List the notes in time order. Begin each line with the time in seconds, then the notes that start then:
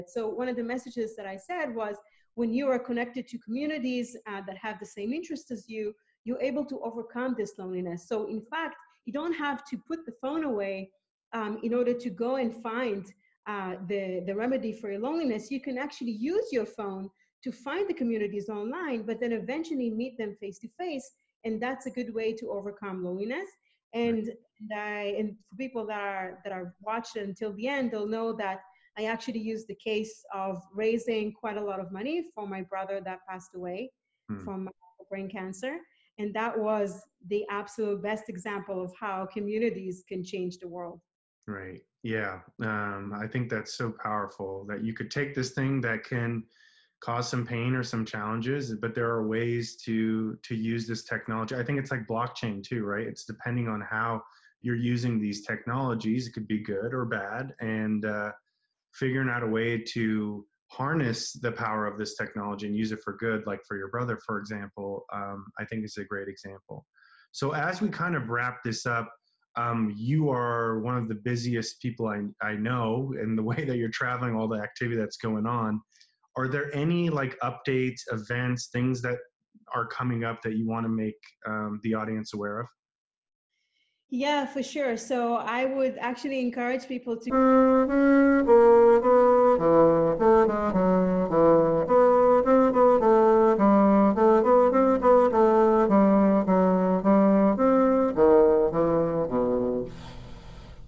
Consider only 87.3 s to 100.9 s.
87.30 C4
87.87 C#4
88.46 A#3
89.01 B3
89.58 E3
90.19 A3
90.46 G#3
90.73 F#3
91.28 E3
91.86 B3
92.44 C4
92.72 B3
92.99 A3
93.57 G3
94.14 A3
94.42 B3
94.71 C4
95.01 B3
95.31 A3
95.88 G3
96.46 F#3
97.02 G3
97.56 C4
98.15 D#3
98.71 E3
99.27 B2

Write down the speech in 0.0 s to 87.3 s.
it so one of the messages that i said was when you are connected to communities uh, that have the same interests as you, you're able to overcome this loneliness. So, in fact, you don't have to put the phone away um, in order to go and find uh, the, the remedy for your loneliness. You can actually use your phone to find the communities online, but then eventually meet them face to face. And that's a good way to overcome loneliness. And, and, I, and for people that are that are watched until the end, they'll know that I actually used the case of raising quite a lot of money for my brother that passed away hmm. from brain cancer. And that was the absolute best example of how communities can change the world. Right. Yeah. Um, I think that's so powerful that you could take this thing that can cause some pain or some challenges, but there are ways to to use this technology. I think it's like blockchain too, right? It's depending on how you're using these technologies. It could be good or bad, and uh, figuring out a way to harness the power of this technology and use it for good, like for your brother, for example, um, I think is a great example. So as we kind of wrap this up, um, you are one of the busiest people I, I know, and the way that you're traveling, all the activity that's going on. Are there any like updates, events, things that are coming up that you want to make um, the audience aware of? Yeah, for sure. So I would actually encourage people to